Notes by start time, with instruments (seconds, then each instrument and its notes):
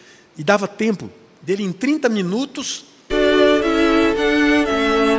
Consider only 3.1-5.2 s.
3.10 cello D4, viola F#4, violin A4 D5
3.61 cello C#4, viola E4, violin E5
4.15 cello D4, viola D4, violin F#5
4.65 cello A3, viola C#4, violin E5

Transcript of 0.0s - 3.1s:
E dava tempo dele, em 30 minutos,